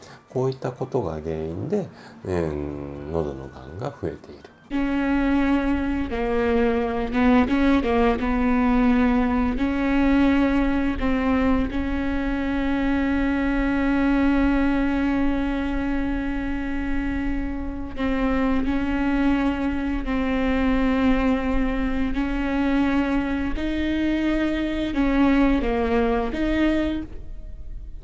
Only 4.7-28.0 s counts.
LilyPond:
\new Staff \with { instrumentName = "viola" } { \time 4/4 \tempo 4 = 86 cis'2 ais4. b8 | cis'8 ais8 b2 cis'4~ | cis'4 c'4 cis'2~ | cis'1~ |
cis'2. c'4 | cis'2 c'2~ | c'4 cis'2 dis'4~ | dis'4 cis'4 ais4 dis'4 | }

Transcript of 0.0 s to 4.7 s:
こういったことが原因で、えー、喉のがんが増えている。